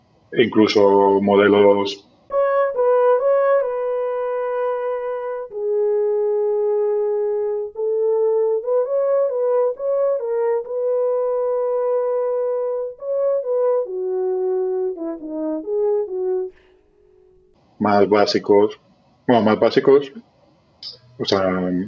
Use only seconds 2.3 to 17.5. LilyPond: \new Staff \with { instrumentName = "horn" } { \time 4/4 \tempo 4 = 135 cis''4 b'4 cis''4 b'4~ | b'2.~ b'16 gis'8.~ | gis'1~ | gis'16 a'2 b'8 cis''4 b'16~ |
b'8. cis''4 ais'4 b'4~ b'16~ | b'1 | cis''4 b'4 fis'2~ | fis'8 e'8 dis'4 gis'4 fis'4 | }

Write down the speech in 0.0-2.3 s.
incluso modelos